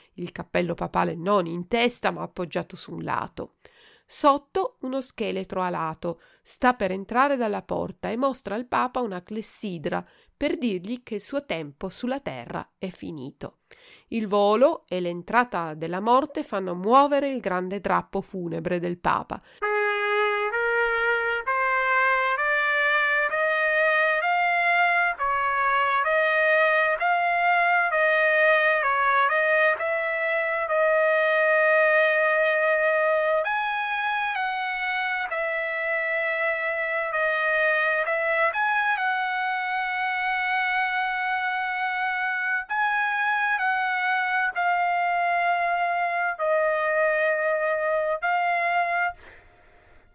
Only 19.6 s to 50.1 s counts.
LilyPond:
\new Staff \with { instrumentName = "trumpet" } { \time 4/4 \tempo 4 = 65 gis'4 ais'4 c''4 d''4 | dis''4 f''4 cis''4 dis''4 | f''4 dis''4 cis''8 dis''8 e''4 | dis''2. gis''4 |
fis''4 e''2 dis''4 | e''8 gis''8 fis''2.~ | fis''4 gis''4 fis''4 f''4~ | f''4 dis''2 f''4 | }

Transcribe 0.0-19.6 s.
il cappello papale non in testa ma appoggiato su un lato. Sotto uno scheletro alato sta per entrare dalla porta e mostra al Papa una clessidra per dirgli che il suo tempo sulla terra è finito. Il volo e l'entrata della morte fanno muovere il grande drappo funebre del Papa,